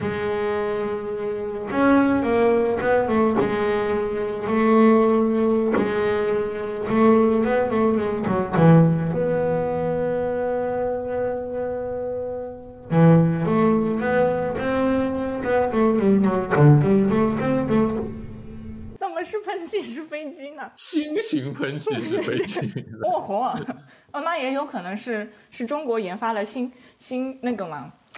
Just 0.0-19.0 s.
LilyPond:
\new Staff \with { instrumentName = "double bass" } { \time 4/4 \tempo 4 = 107 gis2. cis'4 | ais4 b8 a8 gis2 | a2~ a16 gis4.~ gis16~ | gis16 a4 b8 a8 gis8 fis8 e8.~ |
e16 b2.~ b8.~ | b2. e4 | a4 b4 c'4. b8 | a8 g8 fis8 d8 g8 a8 c'8 a8 | }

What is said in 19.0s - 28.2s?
怎么是喷气式飞机呢？新型喷气式飞机，哦豁，哦，那也有可能是是中国研发了新新那个嘛，